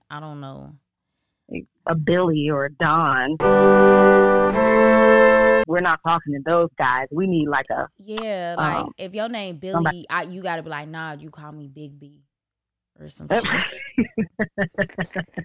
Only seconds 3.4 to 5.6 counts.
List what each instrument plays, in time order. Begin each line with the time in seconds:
3.40 double bass G3, trombone B3, oboe D4, violin G4
4.52 double bass A3, trombone E4, oboe A4, violin C5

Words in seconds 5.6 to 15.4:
We're not talking to those guys. We need like a Yeah, like Um, if your name Billy, somebody- I, you gotta be like, nah, you call me Big B or some shit.